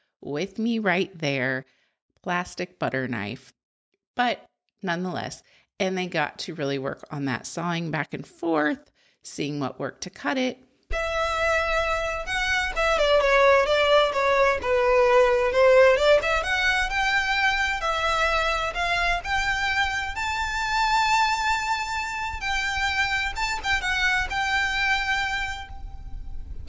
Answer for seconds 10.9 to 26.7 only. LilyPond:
\new Staff \with { instrumentName = "violin" } { \time 4/4 \tempo 4 = 130 e''2. fis''4 | e''8 d''8 cis''4 d''4 cis''4 | b'2 c''4 d''8 e''8 | fis''4 g''2 e''4~ |
e''4 f''4 g''2 | a''1~ | a''4 g''2 a''8 g''8 | fis''4 g''2. | }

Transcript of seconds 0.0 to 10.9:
with me right there, plastic butter knife. But nonetheless, and they got to really work on that sawing back and forth, seeing what worked to cut it.